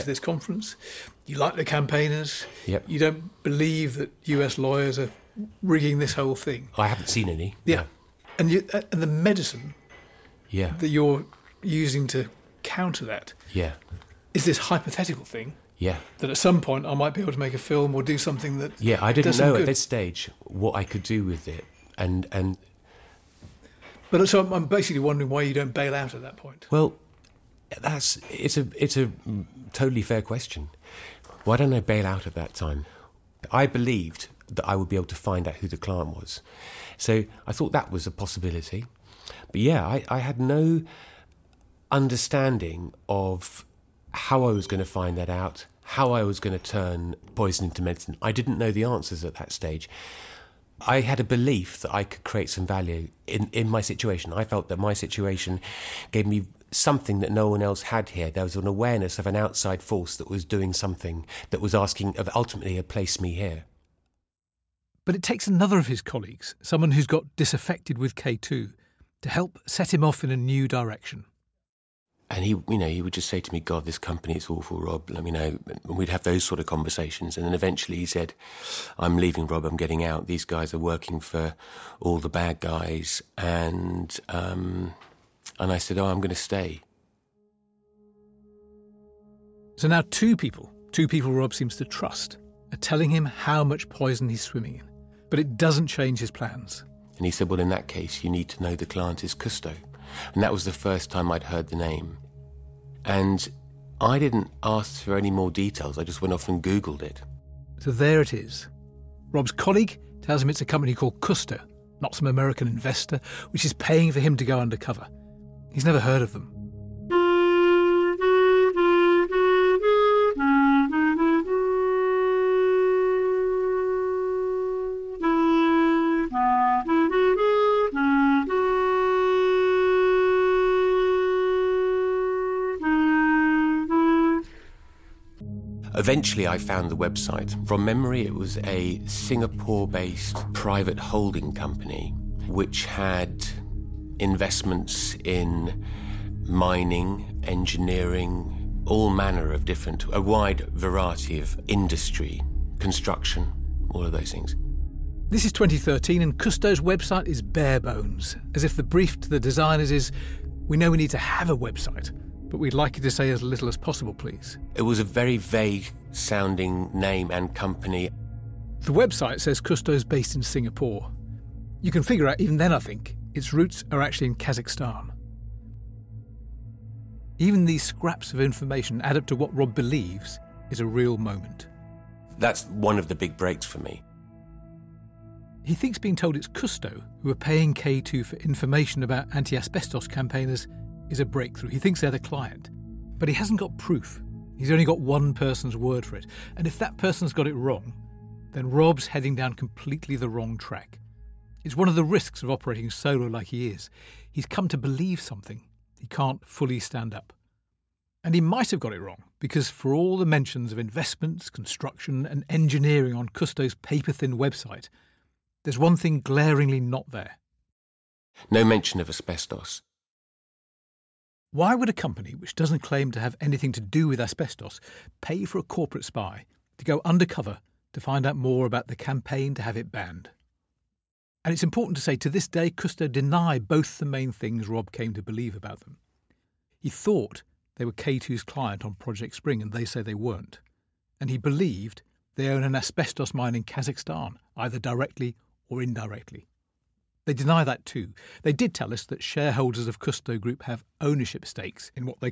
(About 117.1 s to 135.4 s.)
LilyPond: \new Staff \with { instrumentName = "clarinet" } { \time 4/4 \tempo 4 = 111 f'2 fis'4 f'4 | fis'4 gis'4 cis'4 dis'8 e'8 | fis'1~ | fis'2. e'4~ |
e'4 b4 e'8 fis'8 gis'4 | cis'4 fis'2.~ | fis'1~ | fis'4 dis'2 e'4 | }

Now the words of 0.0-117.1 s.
to this conference. You like the campaigners. Yep. You don't believe that U.S. lawyers are rigging this whole thing. I haven't seen any. Yeah. And you uh, and the medicine Yeah. that you're using to counter that Yeah. is this hypothetical thing Yeah. that at some point I might be able to make a film or do something that Yeah, I didn't know at this stage what I could do with it. And and But so I'm- basically wondering why you don't bail out at that point. well, that's it's a it's a totally fair question. Why don't I bail out at that time? I believed that I would be able to find out who the client was. So I thought that was a possibility. But yeah, I, I had no understanding of how I was going to find that out, how I was going to turn poison into medicine. I didn't know the answers at that stage. I had a belief that I could create some value in, in my situation. I felt that my situation gave me something that no one else had here. There was an awareness of an outside force that was doing something that was asking of ultimately a place me here. But it takes another of his colleagues, someone who's got disaffected with K2, to help set him off in a new direction. And he, you know, he would just say to me, "God, this company is awful, Rob. Let me know." And we'd have those sort of conversations. And then eventually he said, "I'm leaving, Rob. I'm getting out. These guys are working for all the bad guys." And um, and I said, "Oh, I'm going to stay." So now two people, two people Rob seems to trust, are telling him how much poison he's swimming in. But it doesn't change his plans. And he said, Well, in that case, you need to know the client is Kusto. And that was the first time I'd heard the name. And I didn't ask for any more details. I just went off and Googled it. So there it is. Rob's colleague tells him it's a company called Kusto, not some American investor, which is paying for him to go undercover. He's never heard of them.